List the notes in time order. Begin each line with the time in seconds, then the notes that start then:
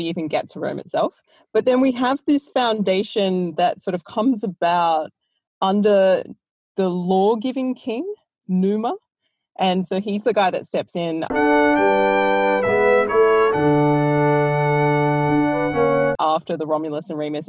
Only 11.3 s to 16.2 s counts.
11.30 D4 A4 F#5
11.76 G3 B4 G5
12.62 G#3 B3 E5
13.07 A3 E4 A4 C#5
13.52 D3 D4 F#5
15.28 D4
15.52 B4
15.71 A#3 C#4 C#5